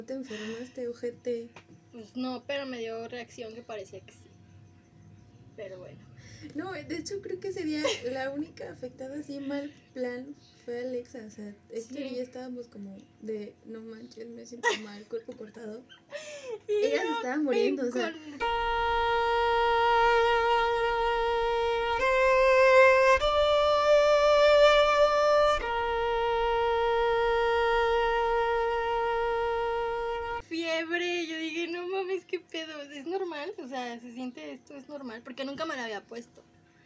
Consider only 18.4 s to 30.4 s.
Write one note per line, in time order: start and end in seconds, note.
18.40 21.99 A#4
21.99 23.19 C5
23.20 25.60 D5
25.61 30.41 A#4